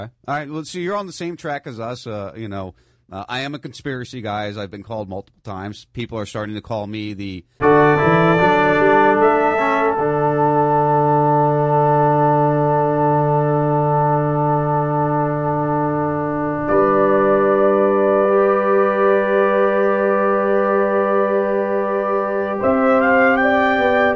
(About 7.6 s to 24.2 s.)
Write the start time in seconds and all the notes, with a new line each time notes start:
7.60 D3 F#4 A4 D5
7.98 E3 E4
8.38 F#3 D4
8.79 G3
9.18 A3 E5
9.58 C#4
9.93 D3 D4 F#5
16.67 G3 B4 D5
18.28 G4
22.59 C4 C5 E5
23.00 F5
23.36 D5 G5
23.77 B3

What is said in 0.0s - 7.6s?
All right. Well, so you're on the same track as us. Uh, you know, uh, I am a conspiracy guy, as I've been called multiple times. People are starting to call me the